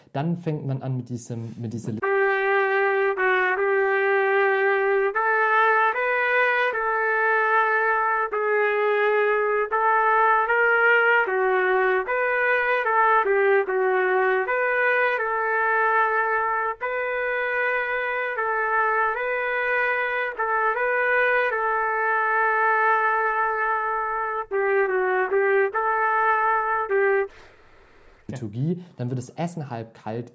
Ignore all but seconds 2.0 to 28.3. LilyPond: \new Staff \with { instrumentName = "trumpet" } { \time 4/4 \tempo 4 = 76 g'4. fis'8 g'2 | a'4 b'4 a'2 | gis'4.~ gis'16 a'4 ais'4 fis'16~ | fis'8. b'4 a'8 g'8 fis'4 b'16~ |
b'8. a'2 b'4~ b'16~ | b'8. a'4 b'4. a'8 b'16~ | b'8. a'2.~ a'16~ | a'8 g'8 fis'8 g'8 a'4. g'8 | }